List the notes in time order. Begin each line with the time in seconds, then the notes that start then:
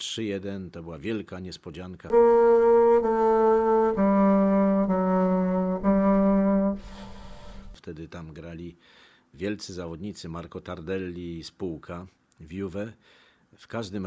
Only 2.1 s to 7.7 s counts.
2.10 A#3
3.01 A3
3.95 G3
4.87 F#3
5.82 G3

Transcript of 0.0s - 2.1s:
3-1. To była wielka niespodzianka.